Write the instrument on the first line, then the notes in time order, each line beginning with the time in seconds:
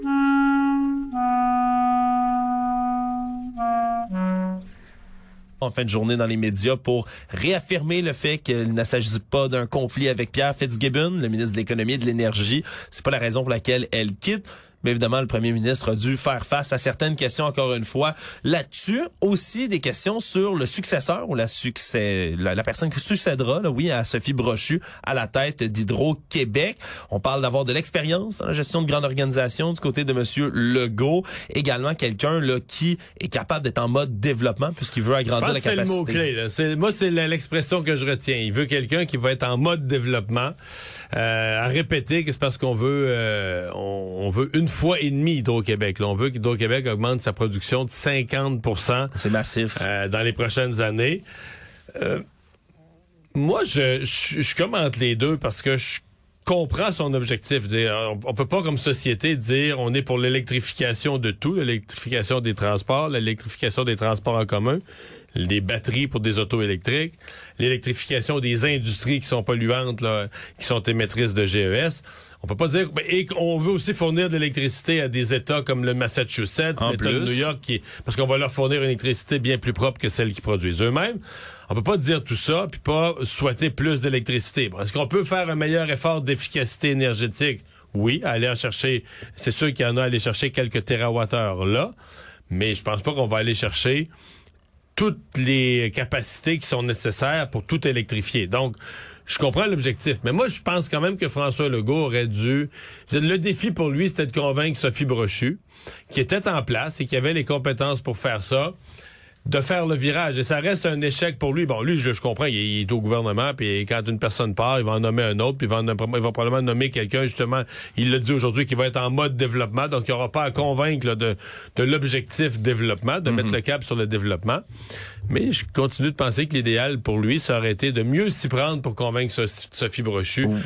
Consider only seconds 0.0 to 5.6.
clarinet
0.00 C#4
1.09 B3
3.54 A#3
4.07 F#3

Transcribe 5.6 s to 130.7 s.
en fin de journée dans les médias pour réaffirmer le fait qu'il ne s'agit pas d'un conflit avec Pierre Fitzgibbon, le ministre de l'économie et de l'énergie. C'est pas la raison pour laquelle elle quitte. Mais évidemment, le premier ministre a dû faire face à certaines questions, encore une fois, là-dessus. Aussi des questions sur le successeur ou la succès, la, la personne qui succédera, là, oui, à Sophie Brochu à la tête d'Hydro-Québec. On parle d'avoir de l'expérience dans la gestion de grandes organisations du côté de Monsieur Legault. Également quelqu'un là qui est capable d'être en mode développement puisqu'il veut agrandir la que c'est le capacité. mot-clé. là. C'est- Moi, c'est l'expression que je retiens. Il veut quelqu'un qui va être en mode développement. Euh, à répéter que c'est parce qu'on veut, euh, on, on veut une fois et demi Hydro-Québec. On veut qu'Hydro-Québec augmente sa production de 50 C'est massif. euh, dans les prochaines années. Euh, moi, je, je, je suis comme entre les deux parce que je comprends son objectif. Dire, on, on peut pas comme société dire on est pour l'électrification de tout, l'électrification des transports, l'électrification des transports en commun, les batteries pour des autos électriques, l'électrification des industries qui sont polluantes, là, qui sont émettrices de GES. On peut pas dire et qu'on veut aussi fournir de l'électricité à des États comme le Massachusetts, l'État de. New York, qui, parce qu'on va leur fournir une électricité bien plus propre que celle qu'ils produisent eux-mêmes. On peut pas dire tout ça puis pas souhaiter plus d'électricité. Bon, Est-ce qu'on peut faire un meilleur effort d'efficacité énergétique? Oui, aller en chercher. C'est sûr qu'il y en a à aller chercher quelques térawattheures là, mais je pense pas qu'on va aller chercher toutes les capacités qui sont nécessaires pour tout électrifier. Donc, je comprends l'objectif, mais moi, je pense quand même que François Legault aurait dû... Le défi pour lui, c'était de convaincre Sophie Brochu, qui était en place et qui avait les compétences pour faire ça, de faire le virage. Et ça reste un échec pour lui. Bon, lui, je, je comprends, il, est- il est au gouvernement, puis quand une personne part, il va en nommer un autre, puis il va, en- il va probablement nommer quelqu'un, justement, il l'a dit aujourd'hui, qui va être en mode développement, donc il n'y aura pas à convaincre là, de, de l'objectif développement, de mettre le cap sur le développement. Mais je continue de penser que l'idéal pour lui, ça aurait été de mieux s'y prendre pour convaincre So- Sophie Brochu,